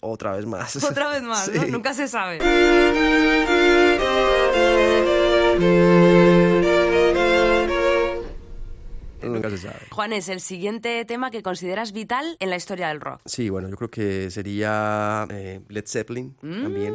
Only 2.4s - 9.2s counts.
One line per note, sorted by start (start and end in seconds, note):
2.40 2.94 D4
2.40 2.92 F4
2.40 3.98 A#4
2.40 2.93 F5
2.92 3.45 D#4
2.92 3.46 D#4
2.92 3.45 G5
3.45 3.98 D4
3.45 3.97 F4
3.45 3.98 F5
3.97 4.27 C4
3.97 4.49 G4
3.97 5.30 C5
3.97 4.50 D#5
4.27 4.53 A#3
4.52 5.04 A3
4.52 8.22 F4
4.52 4.76 F5
4.76 5.03 D#5
5.04 5.56 A#3
5.04 5.58 D5
5.30 5.56 A#4
5.57 6.62 F3
5.57 6.61 A4
5.57 6.62 C5
6.61 7.15 A#3
6.61 7.13 A#4
6.61 6.88 D5
6.92 7.14 D#5
7.13 7.68 A3
7.13 7.65 C5
7.13 7.67 F5
7.67 8.21 A#3
7.67 8.20 A#4
7.67 8.19 C#5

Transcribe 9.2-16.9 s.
Nunca se sabe. Juanes, el siguiente tema que consideras vital en la historia del rock. Sí, bueno, yo creo que sería eh, Led Zeppelin también.